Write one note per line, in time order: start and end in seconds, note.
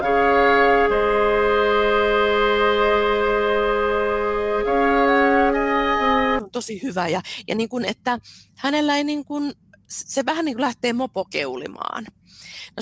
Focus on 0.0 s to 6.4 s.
0.00 0.89 C#3
0.00 6.39 G#4
0.00 0.90 C#5
0.00 0.88 F5
0.89 4.64 G#3
0.89 4.65 C5
0.89 4.64 D#5
4.64 5.98 C#4
4.64 5.53 C#5
4.64 5.06 F5
5.06 5.50 F#5
5.52 6.39 D#5
5.52 6.39 G#5
5.98 6.39 C4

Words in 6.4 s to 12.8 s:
on tosi hyvä. Ja, ja niin kuin, että hänellä ei niin kuin, se vähän niin kuin lähtee mopokeulimaan. No